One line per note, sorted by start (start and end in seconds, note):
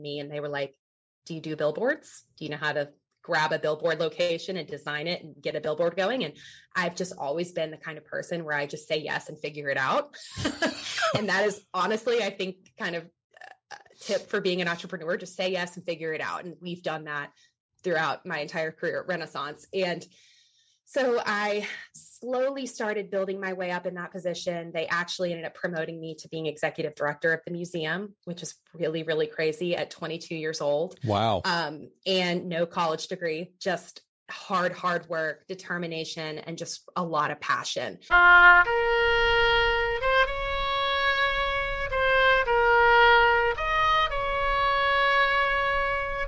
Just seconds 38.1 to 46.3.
38.10 38.65 F4
38.65 40.01 A#4
40.01 40.26 C5
40.26 41.90 C#5
41.91 42.45 C5
42.45 43.54 A#4
43.56 44.10 D#5
44.10 46.28 C#5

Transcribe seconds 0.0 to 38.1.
me and they were like, Do you do billboards? Do you know how to grab a billboard location and design it and get a billboard going. And I've just always been the kind of person where I just say yes and figure it out. and that is honestly, I think, kind of tip for being an entrepreneur just say yes and figure it out. And we've done that throughout my entire career at Renaissance. And so I slowly started building my way up in that position. They actually ended up promoting me to being executive director of the museum, which is really, really crazy at 22 years old. Wow. Um, and no college degree, just hard, hard work, determination, and just a lot of passion.